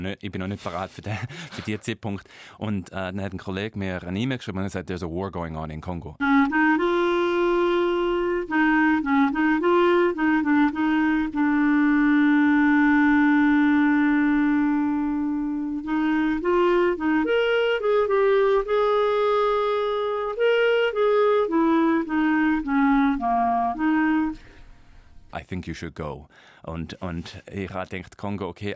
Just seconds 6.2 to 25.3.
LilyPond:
\new Staff \with { instrumentName = "clarinet" } { \time 4/4 \tempo 4 = 106 cis'8 dis'8 f'2. | dis'4 cis'8 dis'8 f'4 dis'8 d'8 | dis'4 d'2.~ | d'1~ |
d'4 dis'4 f'4 dis'8 ais'8~ | ais'8 gis'8 g'4 gis'2~ | gis'4 ais'4 gis'4 e'4 | dis'4 cis'4 ais4 dis'4 | }